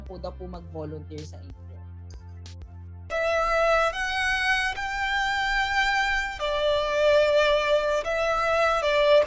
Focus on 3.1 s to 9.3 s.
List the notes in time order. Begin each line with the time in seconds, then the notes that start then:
3.10 E5
3.92 F#5
4.76 G5
6.39 D5
8.04 E5
8.82 D5